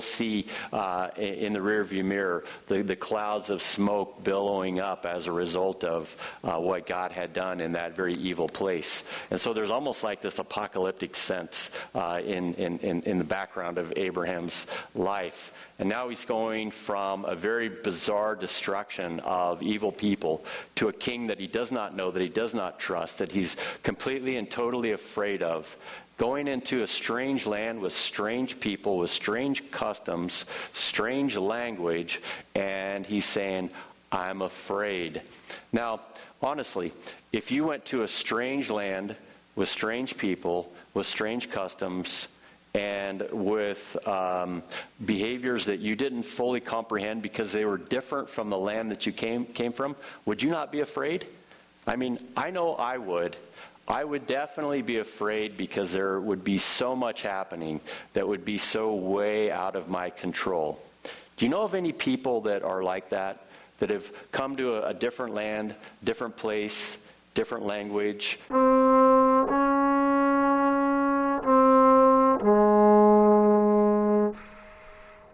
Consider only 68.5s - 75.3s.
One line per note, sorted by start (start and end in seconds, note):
68.50 69.47 C4
69.49 71.42 C#4
71.43 72.39 C4
72.40 74.34 G#3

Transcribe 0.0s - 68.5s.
see uh, in the rearview mirror the, the clouds of smoke billowing up as a result of uh, what God had done in that very evil place. And so there's almost like this apocalyptic sense uh, in, in, in, in the background of Abraham's life. And now he's going from a very bizarre destruction of evil people to a king that he does not know, that he does not trust, that he's completely and totally afraid of. Going into a strange land with strange people, with strange customs, strange language, and he's saying, I'm afraid. Now, honestly, if you went to a strange land with strange people, with strange customs, and with um, behaviors that you didn't fully comprehend because they were different from the land that you came, came from, would you not be afraid? I mean, I know I would. I would definitely be afraid because there would be so much happening that would be so way out of my control. Do you know of any people that are like that? That have come to a, a different land, different place, different language,